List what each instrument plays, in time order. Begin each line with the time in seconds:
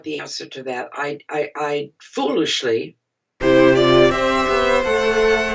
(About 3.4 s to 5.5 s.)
3.40 cello C3, viola E4, violin G4 C5
3.75 viola F4, violin D5
4.09 cello C4, viola G4, violin C5 E5
4.49 cello B3
4.84 cello A3, viola A4, violin F#5